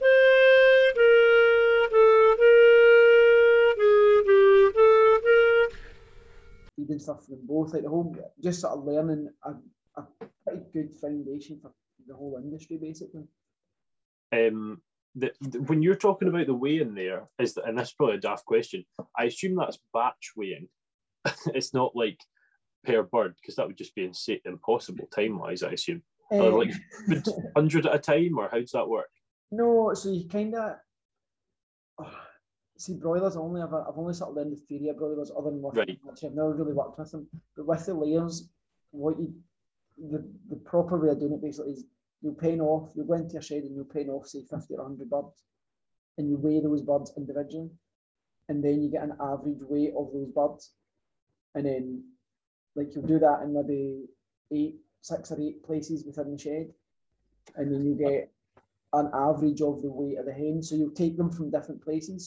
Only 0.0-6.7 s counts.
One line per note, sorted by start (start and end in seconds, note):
0.00 0.94 C5
0.95 1.89 A#4
1.90 2.37 A4
2.37 3.76 A#4
3.76 4.23 G#4
4.24 4.71 G4
4.73 5.20 A4
5.22 5.69 A#4